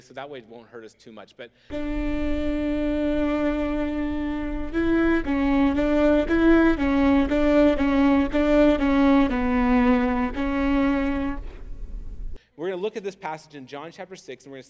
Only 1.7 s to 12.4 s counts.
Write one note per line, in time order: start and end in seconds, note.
1.70 4.72 D4
4.72 5.23 E4
5.25 5.75 C#4
5.75 6.26 D4
6.28 6.77 E4
6.77 7.28 C#4
7.29 7.76 D4
7.76 8.27 C#4
8.32 8.78 D4
8.78 9.29 C#4
9.29 10.31 B3
10.35 11.37 C#4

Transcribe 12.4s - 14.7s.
we're going to look at this passage in John chapter 6, and we're going to